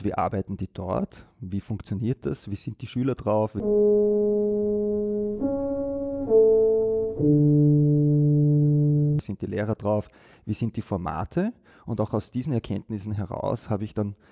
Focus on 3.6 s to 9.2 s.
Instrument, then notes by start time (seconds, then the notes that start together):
tuba
3.60 G#3
5.40 C#4
6.27 A3
7.19 D3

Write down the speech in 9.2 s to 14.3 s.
sind die Lehrer drauf, wie sind die Formate. Und auch aus diesen Erkenntnissen heraus habe ich dann